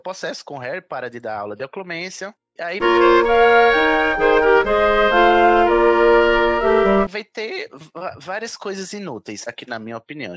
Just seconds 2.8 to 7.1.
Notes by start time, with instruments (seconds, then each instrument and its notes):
2.80 bassoon A#3, clarinet F4, oboe A#4, flute C#5
3.00 oboe C5
3.24 clarinet A#4, oboe C#5, flute F5
3.71 bassoon D#4, flute G5
4.17 bassoon D#3, clarinet G#4, oboe C5
4.41 clarinet G4, oboe A#4
4.64 bassoon G#3, clarinet G#4, oboe C5, flute D#5
5.09 bassoon A3, clarinet F4, flute F5
5.65 bassoon A#3, oboe A#4, flute D5
6.60 bassoon A3, clarinet G4, flute E5
6.83 bassoon G3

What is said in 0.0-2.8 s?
possesso com o Harry, para de dar aula de oclumência. Aí